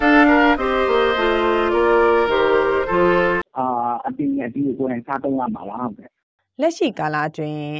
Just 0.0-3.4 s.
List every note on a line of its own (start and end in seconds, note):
0.00 0.57 D4
0.00 0.58 D4
0.00 0.26 A4
0.00 0.56 F5
0.28 0.56 A#4
0.56 0.85 C4
0.56 1.15 G4
0.56 1.72 C5
0.56 1.70 D#5
0.87 1.15 A#3
1.15 1.72 A3
1.15 2.28 F4
1.70 2.26 A#3
1.70 2.86 A#4
1.70 2.27 D5
2.26 2.83 D#3
2.26 2.85 G4
2.26 3.42 C5
2.86 3.42 F3
2.86 3.42 F4
2.86 3.42 A4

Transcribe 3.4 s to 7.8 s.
အာအပင်အဒီကိုကိုယ်တိုင်စားသုံးရမှာပါဟုတ်ကဲ့လက်ရှိကာလအတွင်း